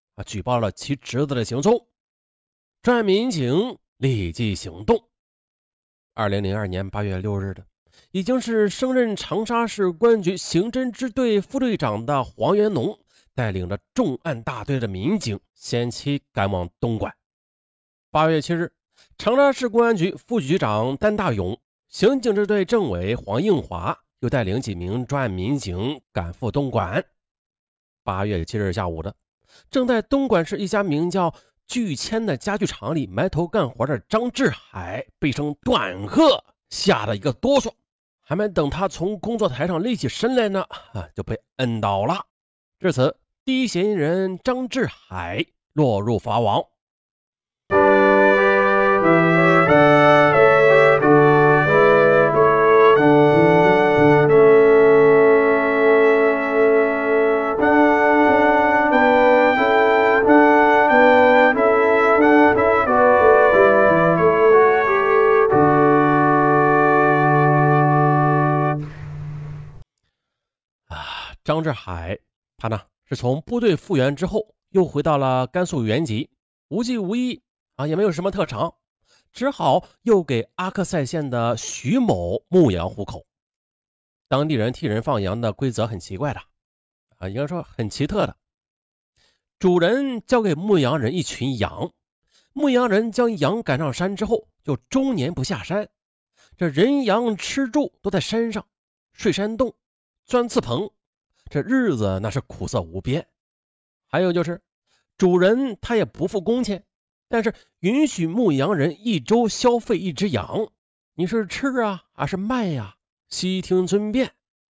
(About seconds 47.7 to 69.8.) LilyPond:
<<
  \new Staff \with { instrumentName = "trumpet" } { \time 4/4 \tempo 4 = 91 d''2 e''4 fis''4 | e''4 d''2 cis''4 | fis''2 e''2~ | e''2. fis''4~ |
fis''4 g''2 fis''4 | g''4 e''4 fis''8 e''8 d''4~ | d''4 cis''2 d''4~ | d''1 | }
  \new Staff \with { instrumentName = "horn" } { \time 4/4 b'2~ b'8 cis''8 d''4 | cis''4 a'4 b'4 a'4~ | a'1~ | a'1~ |
a'4 b'4 a'2 | b'4 a'2 b'4~ | b'4 a'2.~ | a'1 | }
  \new Staff \with { instrumentName = "trombone" } { \time 4/4 d'4 g'2 a'4~ | a'8 g'8 fis'4 e'2 | d'2 cis'2~ | cis'2. d'4~ |
d'2 e'4 d'4~ | d'4 e'4 d'8 e'8 fis'4 | e'4. fis'8 g'4 fis'4~ | fis'1 | }
  \new Staff \with { instrumentName = "tuba" } { \time 4/4 g2 e4 d4 | a4 d4 gis4 a4 | d8 e8 fis8 d8 a2~ | a2. d'4 |
cis'4 b4 cis'4 d'4 | b4 cis'4 d'8 cis'8 b8 a8 | g8 e8 a2 d4~ | d1 | }
>>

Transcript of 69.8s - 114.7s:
啊，张志海，他呢是从部队复员之后，又回到了甘肃原籍，无技无艺啊，也没有什么特长。只好又给阿克塞县的徐某牧羊户口。当地人替人放羊的规则很奇怪的，啊，应该说很奇特的。主人交给牧羊人一群羊，牧羊人将羊赶上山之后，就终年不下山。这人羊吃住都在山上，睡山洞，钻刺棚，这日子那是苦涩无边。还有就是，主人他也不付工钱。但是允许牧羊人一周消费一只羊，你是吃啊还是卖呀？悉听尊便。